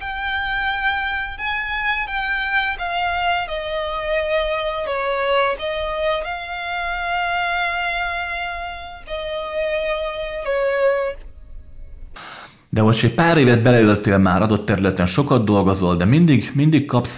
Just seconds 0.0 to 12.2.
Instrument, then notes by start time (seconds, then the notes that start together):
violin
0.00 G5
1.38 G#5
2.07 G5
2.78 F5
3.47 D#5
4.86 C#5
5.59 D#5
6.24 F5
9.07 D#5
10.45 C#5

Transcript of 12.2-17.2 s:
De hogy egy pár évet beleöltél már adott területen, sokat dolgozol, de mindig, mindig kapsz